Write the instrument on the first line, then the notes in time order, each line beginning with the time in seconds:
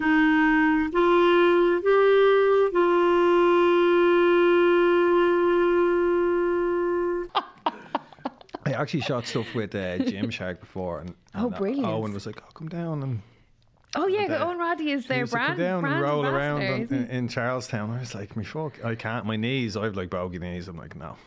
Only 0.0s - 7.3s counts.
clarinet
0.00 D#4
0.92 F4
1.82 G4
2.71 F4